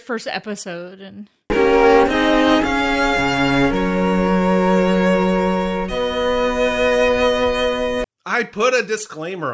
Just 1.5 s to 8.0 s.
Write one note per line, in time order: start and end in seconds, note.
1.50 2.07 C#4
1.50 2.08 G4
1.50 2.05 A#4
1.56 2.06 A#3
2.06 2.61 C4
2.06 2.62 D#4
2.06 3.69 G#4
2.06 2.63 D#5
2.61 3.16 C#4
2.61 4.27 C#4
2.61 3.72 F5
3.16 3.71 C#3
3.69 5.89 F#3
3.69 5.87 A#4
3.69 5.88 C#5
4.27 8.04 F#4
5.88 8.04 B3
5.88 8.04 B4
5.88 8.04 D#5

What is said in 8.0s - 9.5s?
I put a disclaimer